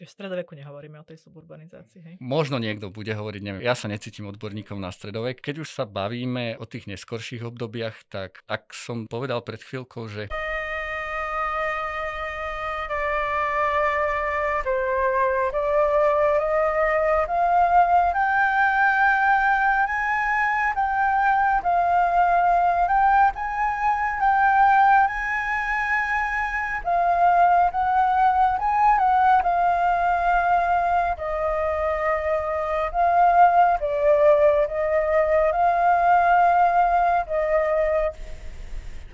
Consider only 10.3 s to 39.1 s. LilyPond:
\new Staff \with { instrumentName = "flute" } { \time 4/4 \tempo 4 = 69 dis''2. d''4~ | d''4 c''4 d''4 dis''4 | f''4 g''2 gis''4 | g''4 f''4. g''8 gis''4 |
g''4 gis''2 f''4 | fis''4 gis''8 fis''8 f''2 | dis''2 f''4 d''4 | dis''4 f''2 dis''4 | }